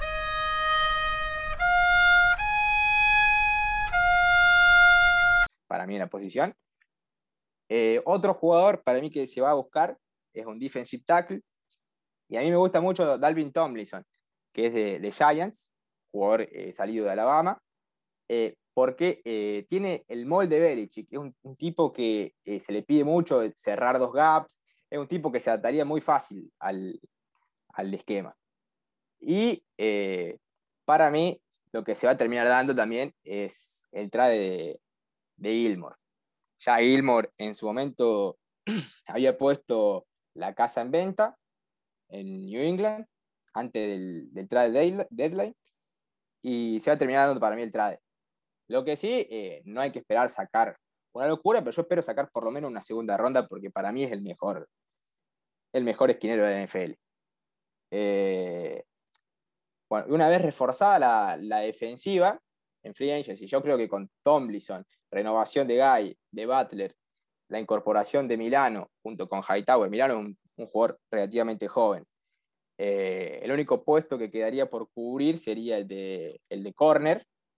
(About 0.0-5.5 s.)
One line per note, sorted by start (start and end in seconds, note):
0.00 1.56 D#5
1.58 2.36 F5
2.38 3.92 G#5
3.92 5.47 F5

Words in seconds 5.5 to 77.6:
para mí en la posición. Eh, otro jugador para mí que se va a buscar es un defensive tackle. Y a mí me gusta mucho Dalvin Tomlinson, que es de, Giants, jugador eh, salido de Alabama. Eh, porque tiene el molde de Belichick, es un, tipo que se le pide mucho cerrar dos gaps, es un tipo que se adaptaría muy fácil al, esquema. Y para mí, lo que se va a terminar dando también es el trade de, de Gilmore. Ya Gilmore en su momento había puesto la casa en venta en New England antes del, trade deadline y se va dando para mí el trade. Lo que sí, eh, no hay que esperar sacar una locura, pero yo espero sacar por lo menos una segunda ronda porque para mí es el mejor, el mejor esquinero de la NFL. Eh, bueno, una vez reforzada la, defensiva en Free Agency, yo creo que con Tomlinson, renovación de Guy, de Butler, la incorporación de Milano junto con Hightower, Milano es un, jugador relativamente joven. Eh, el único puesto que quedaría por cubrir sería el de, el de corner,